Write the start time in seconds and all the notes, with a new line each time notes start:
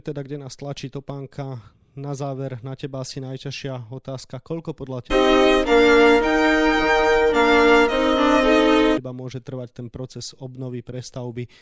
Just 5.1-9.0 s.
5.10 C4 D#4 G4 D#5
5.65 A#3 D4 A#4 F5
6.19 D#4 G5
6.78 D#3
7.32 A#3 D4 F5
7.88 C4 D#4 D#5
8.16 D4
8.42 D#4 A4